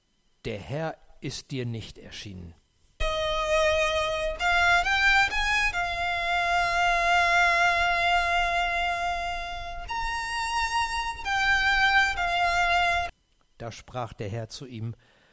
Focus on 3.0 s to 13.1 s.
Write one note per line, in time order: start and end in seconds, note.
3.00 4.36 D#5
4.39 4.84 F5
4.84 5.29 G5
5.30 5.73 G#5
5.73 9.85 F5
9.88 11.24 A#5
11.24 12.16 G5
12.16 13.07 F5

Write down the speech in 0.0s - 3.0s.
der Herr ist dir nicht erschienen.